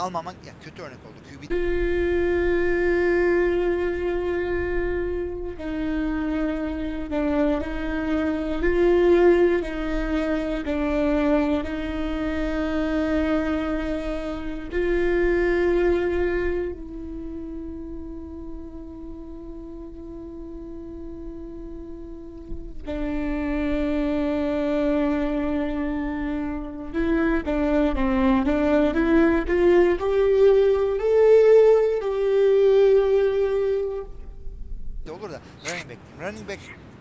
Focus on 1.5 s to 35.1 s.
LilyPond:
\new Staff \with { instrumentName = "viola" } { \time 4/4 \tempo 4 = 59 f'1 | dis'4. d'8 dis'4 f'4 | dis'4 d'4 dis'2~ | dis'4 f'2 e'4~ |
e'1~ | e'4 d'2.~ | d'4 e'8 d'8 c'8 d'8 e'8 f'8 | g'4 a'4 g'2 | }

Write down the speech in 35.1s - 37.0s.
de olur da running back. Running back